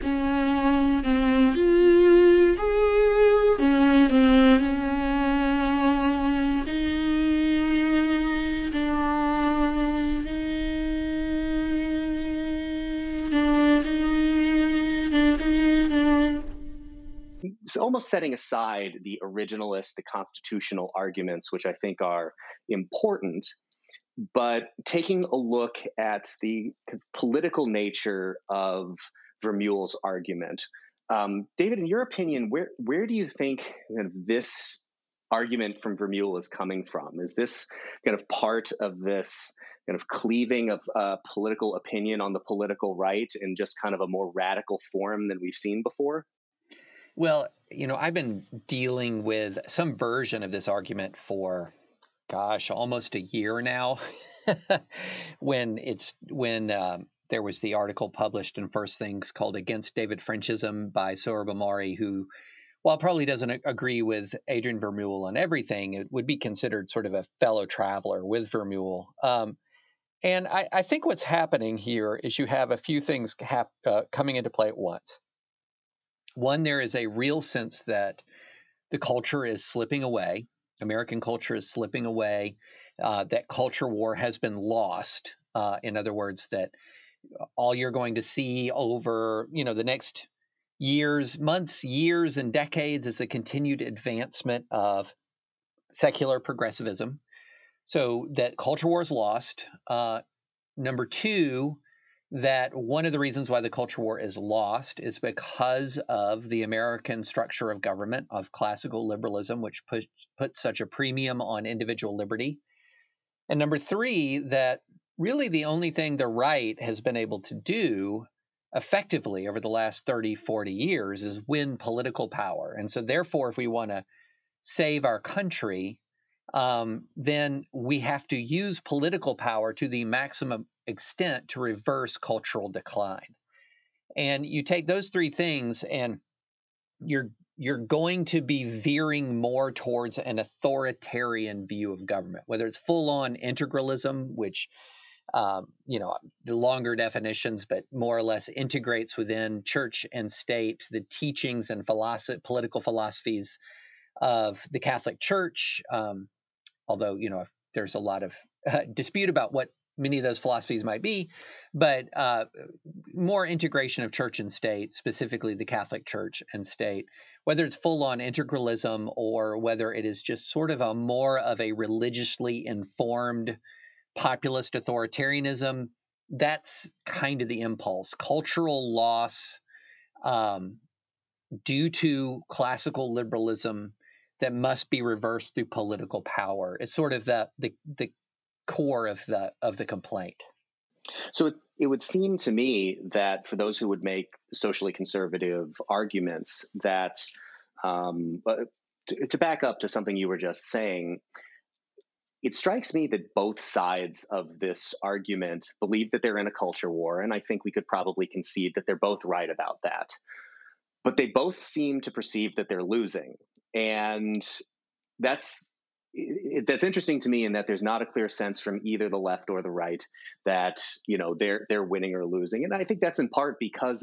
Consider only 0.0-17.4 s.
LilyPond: \new Staff \with { instrumentName = "viola" } { \time 4/4 \tempo 4 = 117 cis'2 c'4 f'4~ | f'4 gis'2 cis'4 | c'4 cis'2.~ | cis'4 dis'2.~ |
dis'4 d'2. | dis'1~ | dis'2 d'4 dis'4~ | dis'4. d'8 dis'4 d'4 | }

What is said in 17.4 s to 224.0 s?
almost setting aside the originalist, the constitutional arguments, which I think are important, but taking a look at the political nature of Vermeule's argument. Um, David, in your opinion, where where do you think this argument from Vermeule is coming from? Is this kind of part of this kind of cleaving of uh, political opinion on the political right in just kind of a more radical form than we've seen before? Well, you know, I've been dealing with some version of this argument for, gosh, almost a year now. when it's when um, there was the article published in First Things called "Against David Frenchism" by Sohrab Ahmari, who, while probably doesn't agree with Adrian Vermeule on everything, it would be considered sort of a fellow traveler with Vermeule. Um, and I, I, think what's happening here is you have a few things hap- uh, coming into play at once. One, there is a real sense that the culture is slipping away. American culture is slipping away. Uh, that culture war has been lost. Uh, in other words, that all you're going to see over you know the next years, months, years, and decades is a continued advancement of secular progressivism. So that culture war is lost. Uh, number two, that one of the reasons why the culture war is lost is because of the American structure of government, of classical liberalism, which puts puts such a premium on individual liberty. And number three, that really the only thing the right has been able to do effectively over the last 30, 40 years is win political power. And so, therefore, if we want to save our country, um, then we have to use political power to the maximum extent to reverse cultural decline. And you take those three things and you're you're going to be veering more towards an authoritarian view of government, whether it's full on integralism, which um, you know, the longer definitions, but more or less integrates within church and state the teachings and philosophy, political philosophies of the Catholic Church. Um, although, you know, there's a lot of uh, dispute about what many of those philosophies might be, but uh, more integration of church and state, specifically the Catholic Church and state, whether it's full on integralism or whether it is just sort of a more of a religiously informed populist authoritarianism. That's kind of the impulse. Cultural loss um, due to classical liberalism that must be reversed through political power. It's sort of the the, the core of the of the complaint. So it, it would seem to me that for those who would make socially conservative arguments, that um, to, to back up to something you were just saying, it strikes me that both sides of this argument believe that they're in a culture war, and I think we could probably concede that they're both right about that. But they both seem to perceive that they're losing, and that's it, that's interesting to me in that there's not a clear sense from either the left or the right that you know they're they're winning or losing, and I think that's in part because